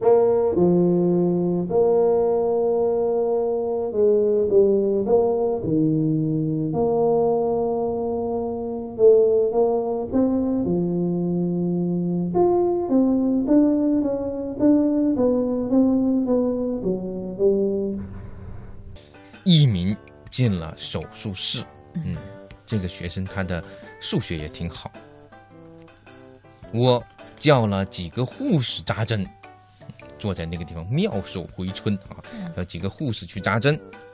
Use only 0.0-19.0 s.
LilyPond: \new Staff \with { instrumentName = "tuba" } { \time 4/4 \tempo 4 = 107 ais4 f2 ais4~ | ais2. gis4 | g4 ais4 dis2 | ais1 |
a4 ais4 c'4 f4~ | f2 f'4 c'4 | d'4 cis'4 d'4 b4 | c'4 b4 fis4 g4 | }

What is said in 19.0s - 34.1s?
一名进了手术室，嗯，这个学生他的数学也挺好。我叫了几个护士扎针，坐在那个地方妙手回春啊，嗯叫几个护士去扎针，